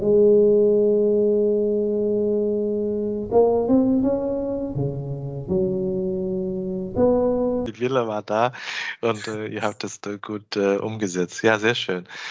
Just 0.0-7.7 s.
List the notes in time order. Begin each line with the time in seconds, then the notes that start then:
0.00 G#3
3.31 A#3
3.68 C4
4.02 C#4
4.75 C#3
5.48 F#3
6.96 B3